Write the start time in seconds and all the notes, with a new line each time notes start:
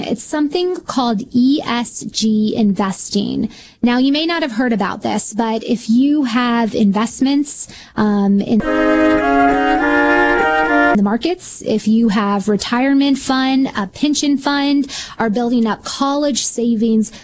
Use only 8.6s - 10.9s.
8.60 C4 D#4 D#5
8.66 G#4
9.19 C#4 F5
9.50 D#4 F#5
9.78 D4 F4 A#4 G#5
10.38 D#4 G5
10.65 D4 F4 F5